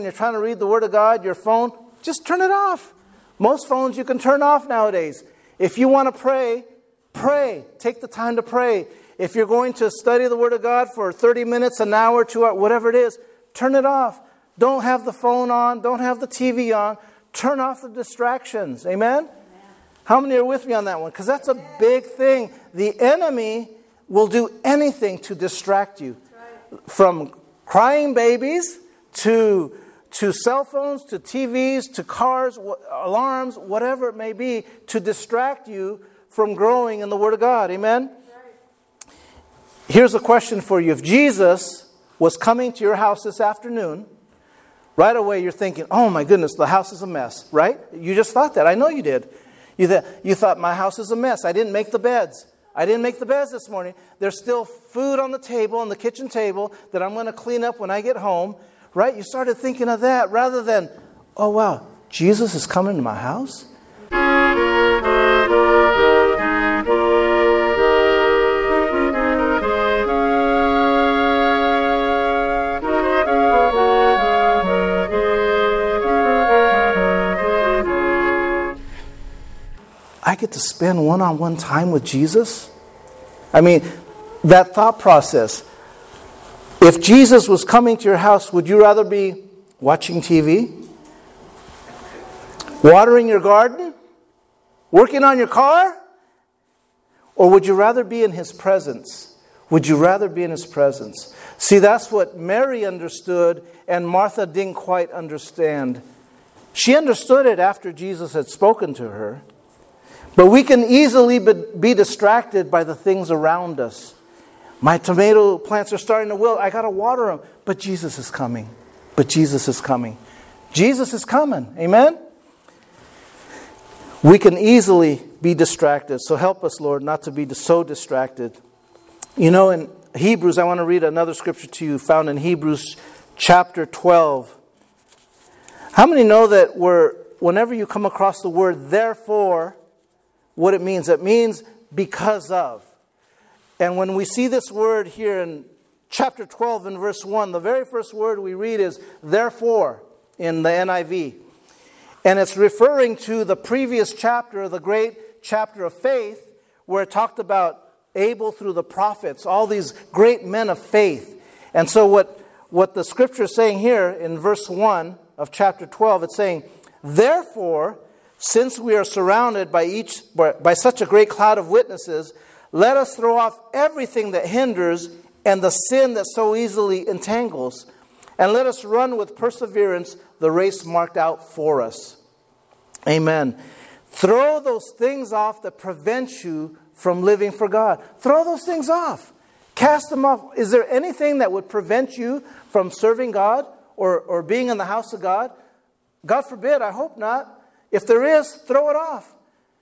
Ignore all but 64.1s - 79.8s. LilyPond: <<
  \new Staff \with { instrumentName = "flute" } { \time 4/4 \tempo 4 = 131 cis''2 dis''4 d''4 | dis''2 d''2 | dis''1~ | dis''4 f''2.~ |
f''2. dis''4 | f''4 fis''4 f''4 dis''4~ | dis''2 f''2 | dis''2 cis''2 | }
  \new Staff \with { instrumentName = "oboe" } { \time 4/4 gis'4 ais'4 c''4 ais'4~ | ais'4 gis'4 ais'2~ | ais'2. gis'8 ais'8 | c''4 cis''2.~ |
cis''2. ais'8 c''8 | cis''1 | c''2 cis''2~ | cis''4 c''4 gis'2 | }
  \new Staff \with { instrumentName = "clarinet" } { \time 4/4 f'2 fis'4 f'4 | g'4 dis'4 f'2 | g'2~ g'8 f'8 dis'4 | gis'1~ |
gis'2. fis'4 | gis'4 fis'4 gis'4 ais'4 | gis'2. ais'4~ | ais'4 gis'8 fis'8 f'2 | }
  \new Staff \with { instrumentName = "bassoon" } { \time 4/4 cis'4 ais4 a4 ais4 | dis4 gis4 ais2 | dis2 dis'8 cis'8 c'4 | gis4 cis'2.~ |
cis'2. dis'4 | cis'8 b8 ais4 gis4 fis4 | gis2 cis'8 c'8 ais8 gis8 | fis4 gis4 cis2 | }
>>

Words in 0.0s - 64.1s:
you're trying to read the Word of God, your phone, just turn it off. Most phones you can turn off nowadays. If you want to pray, pray. Take the time to pray. If you're going to study the Word of God for 30 minutes, an hour, two hours, whatever it is, turn it off. Don't have the phone on. Don't have the TV on. Turn off the distractions. Amen? Amen. How many are with me on that one? Because that's a big thing. The enemy will do anything to distract you from crying babies to, to cell phones to TVs to cars, alarms, whatever it may be, to distract you from growing in the Word of God. Amen? Here's a question for you. If Jesus was coming to your house this afternoon, right away you're thinking, oh my goodness, the house is a mess, right? You just thought that. I know you did. You, th- you thought, my house is a mess. I didn't make the beds. I didn't make the beds this morning. There's still food on the table, on the kitchen table, that I'm going to clean up when I get home, right? You started thinking of that rather than, oh wow, Jesus is coming to my house?